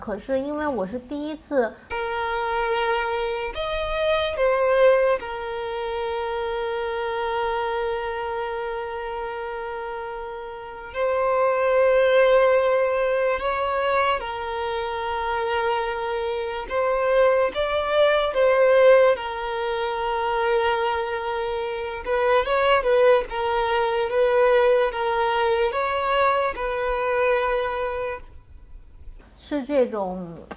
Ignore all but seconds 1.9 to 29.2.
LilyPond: \new Staff \with { instrumentName = "violin" } { \time 4/4 \tempo 4 = 73 ais'2 dis''4 c''4 | ais'1~ | ais'2. c''4~ | c''2 cis''4 ais'4~ |
ais'2 c''4 d''4 | c''4 ais'2.~ | ais'8 b'8 cis''8 b'8 ais'4 b'4 | ais'4 cis''4 b'2 | }